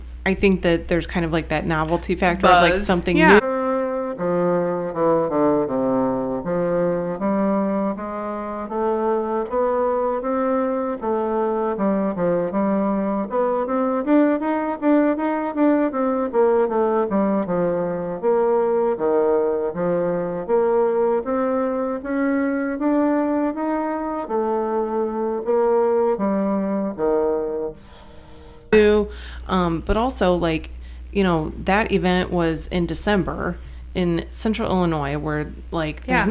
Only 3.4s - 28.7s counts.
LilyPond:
\new Staff \with { instrumentName = "bassoon" } { \time 4/4 \tempo 4 = 79 c'4 f4 e8 d8 c4 | f4 g4 gis4 a4 | b4 c'4 a4 g8 f8 | g4 b8 c'8 d'8 dis'8 d'8 dis'8 |
d'8 c'8 ais8 a8 g8 f4 ais8~ | ais8 dis4 f4 ais4 c'8~ | c'8 cis'4 d'4 dis'4 a8~ | a4 ais4 g4 dis4 | }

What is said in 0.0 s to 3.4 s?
I think that there's kind of like that novelty factor of like Buzz, something yeah.